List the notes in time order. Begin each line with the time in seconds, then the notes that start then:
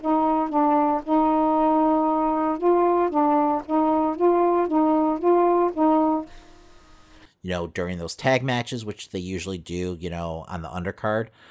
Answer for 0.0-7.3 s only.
0.00 D#4
0.49 D4
1.03 D#4
2.58 F4
3.09 D4
3.65 D#4
4.15 F4
4.67 D#4
5.18 F4
5.73 D#4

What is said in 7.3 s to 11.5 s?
you know, during those tag matches, which they usually do, you know, on the undercard.